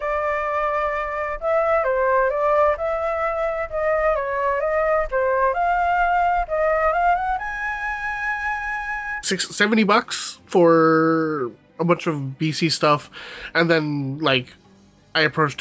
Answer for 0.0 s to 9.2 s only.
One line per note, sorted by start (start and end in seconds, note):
0.00 1.39 D5
1.40 1.84 E5
1.84 2.30 C5
2.30 2.76 D5
2.77 3.69 E5
3.70 4.15 D#5
4.15 4.60 C#5
4.60 5.06 D#5
5.11 5.53 C5
5.53 6.46 F5
6.47 6.92 D#5
6.92 7.15 F5
7.15 7.38 F#5
7.38 9.23 G#5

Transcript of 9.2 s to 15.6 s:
Six, 70 bucks for a bunch of BC stuff, and then like I approached